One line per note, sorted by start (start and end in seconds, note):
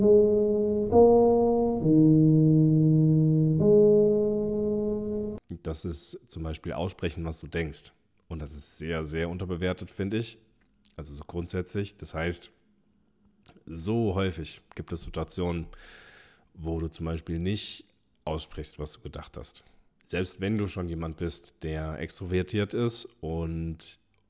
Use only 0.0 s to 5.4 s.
0.00 0.90 G#3
0.92 1.81 A#3
1.81 3.59 D#3
3.59 5.38 G#3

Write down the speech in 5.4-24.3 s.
Das ist zum Beispiel aussprechen, was du denkst. Und das ist sehr, sehr unterbewertet, finde ich. Also so grundsätzlich. Das heißt, so häufig gibt es Situationen, wo du zum Beispiel nicht aussprichst, was du gedacht hast. Selbst wenn du schon jemand bist, der extrovertiert ist und